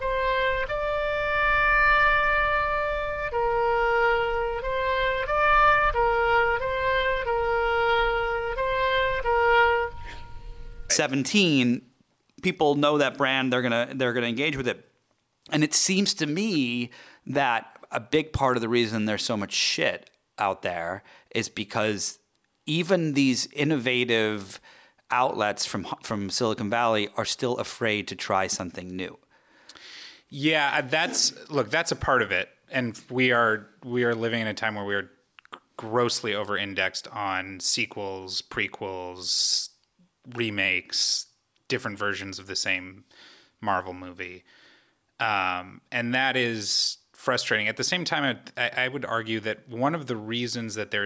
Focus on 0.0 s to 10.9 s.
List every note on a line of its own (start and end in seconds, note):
0.00 0.66 C5
0.68 3.31 D5
3.31 4.62 A#4
4.62 5.26 C5
5.26 5.92 D5
5.94 6.59 A#4
6.59 7.25 C5
7.25 8.56 A#4
8.56 9.22 C5
9.23 9.89 A#4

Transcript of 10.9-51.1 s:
17 people know that brand they're gonna they're gonna engage with it and it seems to me that a big part of the reason there's so much shit out there is because even these innovative outlets from from Silicon Valley are still afraid to try something new. Yeah, that's look, that's a part of it. And we are we are living in a time where we are grossly over indexed on sequels, prequels, remakes, different versions of the same Marvel movie. Um, and that is frustrating. At the same time, I, I would argue that one of the reasons that there